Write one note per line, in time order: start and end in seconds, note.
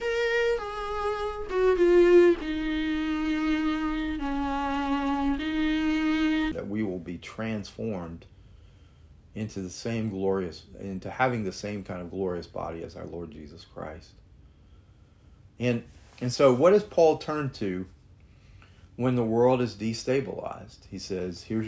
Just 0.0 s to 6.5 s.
0.00 0.58 A#4
0.58 1.47 G#4
1.50 1.76 F#4
1.76 2.35 F4
2.41 4.19 D#4
4.19 5.38 C#4
5.38 6.52 D#4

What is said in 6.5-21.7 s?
that we will be transformed into the same glorious, into having the same kind of glorious body as our Lord Jesus Christ. And, and so, what does Paul turn to when the world is destabilized? He says, Here's